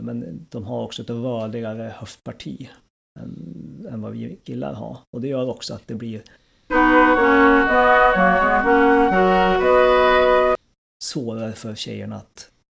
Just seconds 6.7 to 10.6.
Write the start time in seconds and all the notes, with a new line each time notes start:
6.70 B3 D#4 F#4 B4
7.15 A#3 C#4 C#5
7.66 B3 D#5
8.12 F#3 A#3 C#5
8.39 G#3 B3
8.63 A#3 C#4 F#5
9.10 F#3 F#4 A#4
9.58 B3 B4 D#5